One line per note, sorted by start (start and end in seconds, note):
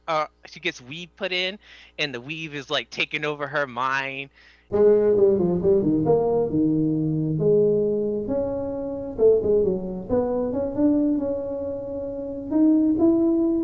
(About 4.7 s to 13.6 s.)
4.72 5.16 G#3
5.16 5.38 G3
5.38 5.61 F3
5.62 5.82 G3
5.82 6.05 D#3
6.05 6.49 A#3
6.49 7.38 D#3
7.38 8.27 G#3
8.27 9.17 C#4
9.18 9.40 A3
9.42 9.64 G#3
9.64 10.08 F#3
10.09 10.52 B3
10.52 10.75 C#4
10.75 11.18 D4
11.18 12.51 C#4
12.51 12.95 D#4
12.98 13.64 E4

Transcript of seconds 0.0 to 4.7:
Uh. She gets weave put in, and the weave is like taking over her mind.